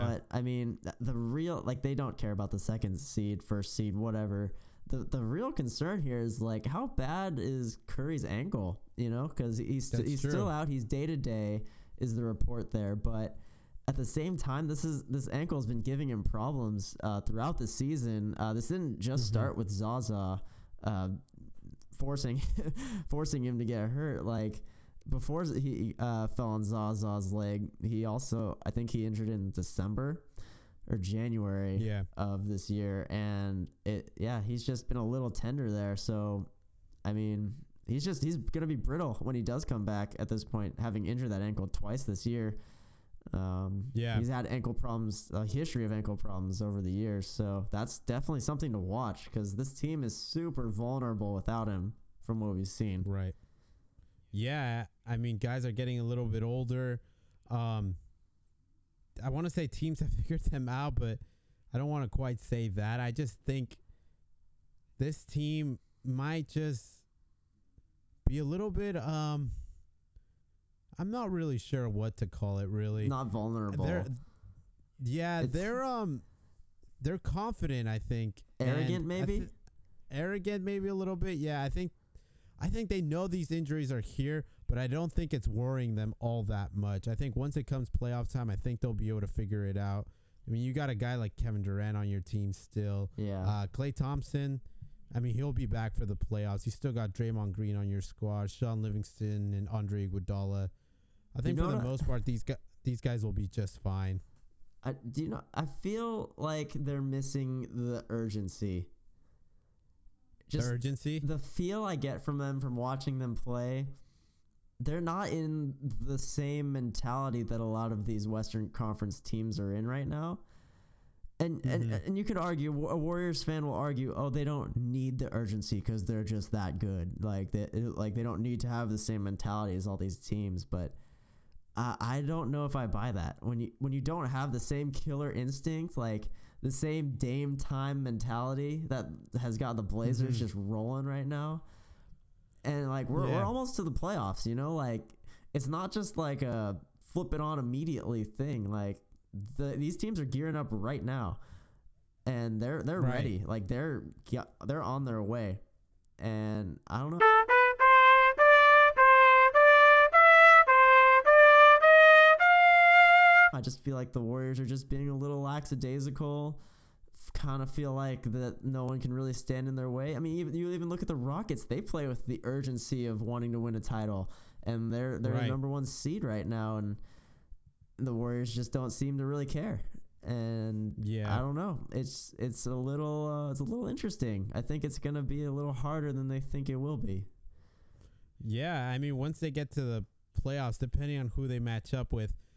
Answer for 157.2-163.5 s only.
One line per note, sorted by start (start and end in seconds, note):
157.20 157.48 A4
157.49 157.77 B4
157.79 158.37 C5
158.38 158.95 D5
158.96 159.53 C5
159.53 160.11 D5
160.12 160.66 E5
160.66 161.24 C5
161.25 161.80 D5
161.80 162.38 D#5
162.39 163.53 F5